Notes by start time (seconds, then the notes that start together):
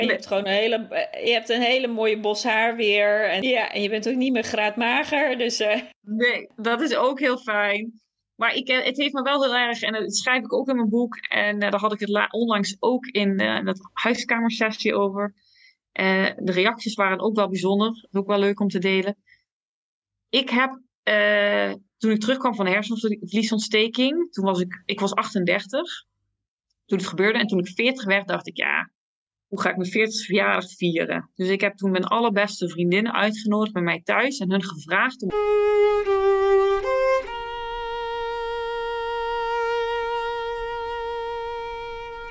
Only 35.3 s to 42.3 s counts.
35.30 G#4
36.05 G4
36.83 C5
37.26 A#4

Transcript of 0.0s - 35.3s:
Je hebt gewoon een hele, uh, je hebt een hele mooie bos haar weer. En, ja, en je bent ook niet meer graadmager. Dus, uh... Nee, dat is ook heel fijn. Maar ik, het heeft me wel heel erg, en dat schrijf ik ook in mijn boek. En daar had ik het onlangs ook in dat huiskamersessie over. de reacties waren ook wel bijzonder. Ook wel leuk om te delen. Ik heb toen ik terugkwam van de hersenvliesontsteking, toen was ik, ik was 38 toen het gebeurde. En toen ik 40 werd, dacht ik, ja, hoe ga ik mijn 40 verjaardag vieren? Dus ik heb toen mijn allerbeste vriendinnen uitgenodigd bij mij thuis en hun gevraagd om